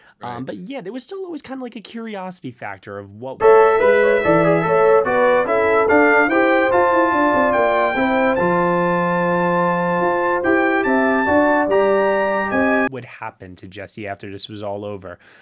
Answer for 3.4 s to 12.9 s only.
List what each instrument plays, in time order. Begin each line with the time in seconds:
3.40 tuba A3, trombone A4, horn C#5, trumpet E5
3.79 tuba G#3, horn B4, trombone B4
4.02 horn C#5
4.23 tuba E3, trombone A4, horn D5
4.44 trombone G#4
4.62 tuba A3, trombone A4, horn C#5
5.04 tuba B3, trombone F#4, horn B4, trumpet D5
5.45 tuba C#4, trombone E4, horn A4, trumpet E5
5.88 trombone D4, tuba D4, trumpet F5
6.27 tuba E4, trombone G4, horn C5, trumpet G5
6.70 trombone F4, tuba F4, trumpet A5
6.91 tuba E4
7.12 tuba D4, horn D5
7.34 tuba C4
7.52 tuba A#3, trumpet G5
7.95 tuba C4, trombone E4, horn C5
8.35 tuba F3, trombone F4, trumpet A5
10.00 tuba F4
10.43 tuba E4, trombone G4, trumpet G5
10.83 tuba C4, horn E5, trumpet A5
11.25 tuba D4, trombone F#4, horn D5
11.67 tuba G3, trombone G4, trumpet A#5
12.47 tuba C4, horn D#5, trumpet G#5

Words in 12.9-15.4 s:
would happen to Jesse after this was all over.